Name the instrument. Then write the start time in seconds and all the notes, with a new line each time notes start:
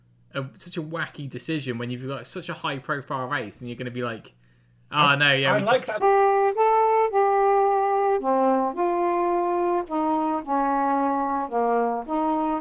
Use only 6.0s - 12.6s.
saxophone
6.00 G4
6.54 A4
7.09 G4
8.19 C4
8.73 F4
9.87 D#4
10.42 C#4
11.48 A#3
12.06 D#4